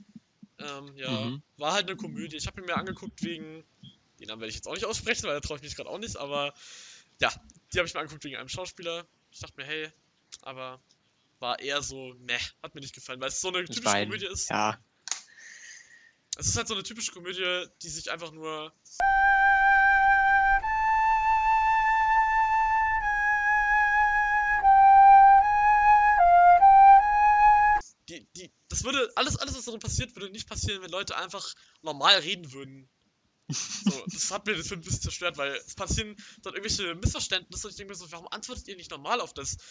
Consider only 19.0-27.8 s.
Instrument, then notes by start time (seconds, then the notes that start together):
flute
19.00 G5
20.61 A5
23.00 G#5
24.61 G5
25.40 G#5
26.18 F5
26.60 G5
26.98 G#5